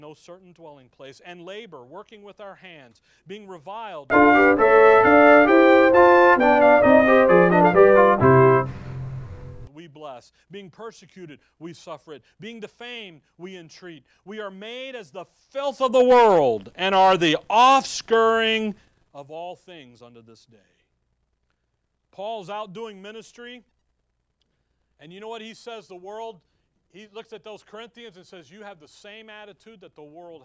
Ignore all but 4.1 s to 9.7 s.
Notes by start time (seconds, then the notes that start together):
4.10 D4 F4 A4 F5
4.34 G4 B4
4.57 A3 A4 C#5 E5
5.03 D4 D5 F5
5.44 E4 G4 C5 G5
5.93 F4 A5
6.36 B3 D4 D5 G5
6.60 F5
6.81 C4 D#4 D#5
7.06 G4 C5
7.28 F3 G#4 D5
7.50 D4 B4 D#5
7.60 A4 F5
7.73 G3 G4 B4 D5
7.95 F4
8.19 C3 E4 G4 C5